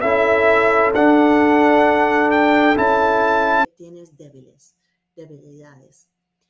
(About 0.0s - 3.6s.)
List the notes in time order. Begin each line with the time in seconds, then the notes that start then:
0.00 C#4 E4 A4 E5
0.93 D4 F#5
2.31 G5
2.75 C#4 E4 A5